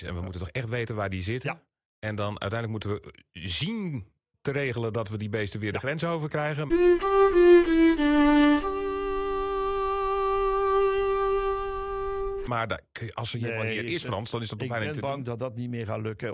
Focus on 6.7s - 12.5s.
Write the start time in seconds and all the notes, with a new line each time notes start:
6.70 F4
7.01 G4
7.32 F4
7.66 E4
7.97 D4
8.62 G4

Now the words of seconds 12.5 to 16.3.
Maar daar als er Nee, helemaal hier is, Frans, dan is dat toch bijna bang doen. dat dat niet meer gaat lukken.